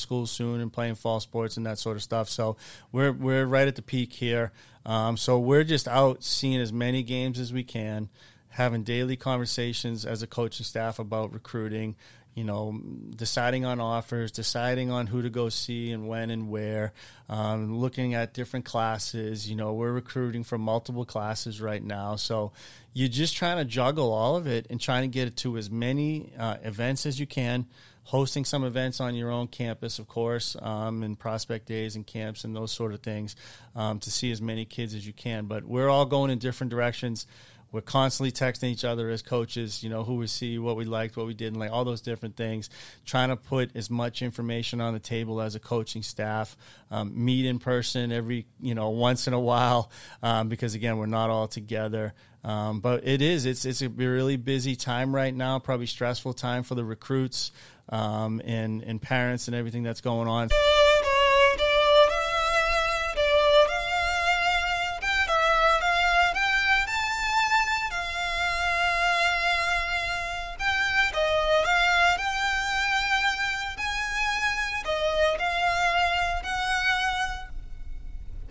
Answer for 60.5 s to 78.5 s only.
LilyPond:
\new Staff \with { instrumentName = "violin" } { \time 4/4 \tempo 4 = 113 d''4 cis''4 d''4 e''4~ | e''4 d''4 f''2~ | f''8 g''8 e''4 f''4 g''4 | a''2 f''2~ |
f''2. g''4 | dis''4 f''4 g''2~ | g''4 gis''2 dis''4 | f''2 fis''2 | }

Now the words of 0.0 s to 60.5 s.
school soon and playing fall sports and that sort of stuff. So we're we're right at the peak here. Um, so we're just out seeing as many games as we can having daily conversations as a coaching staff about recruiting, you know, deciding on offers, deciding on who to go see and when and where, um, looking at different classes. You know, we're recruiting for multiple classes right now. So you're just trying to juggle all of it and trying to get it to as many uh, events as you can hosting some events on your own campus, of course, um, and prospect days and camps and those sort of things um, to see as many kids as you can. But we're all going in different directions. We're constantly texting each other as coaches, you know, who we see, what we liked, what we didn't like, all those different things. Trying to put as much information on the table as a coaching staff. Um, meet in person every, you know, once in a while, um, because again, we're not all together. Um, but it is, it's, it's a really busy time right now, probably stressful time for the recruits um, and and parents and everything that's going on.